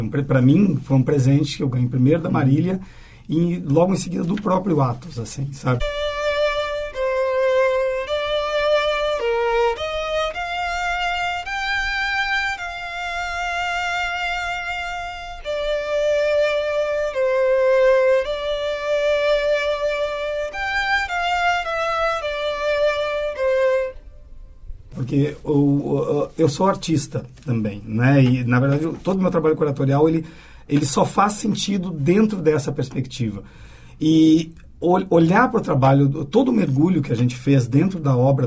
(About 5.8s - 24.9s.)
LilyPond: \new Staff \with { instrumentName = "violin" } { \time 4/4 \tempo 4 = 106 d''2 c''2 | d''2 ais'4 dis''4 | f''2 g''2 | f''1~ |
f''4 d''2. | c''2 d''2~ | d''2 g''4 f''4 | e''4 d''2 c''4 | }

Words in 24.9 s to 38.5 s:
Porque eu, eu sou artista também, né? E, na verdade, todo o meu trabalho curatorial, ele, ele só faz sentido dentro dessa perspectiva. E olhar para o trabalho, todo o mergulho que a gente fez dentro da obra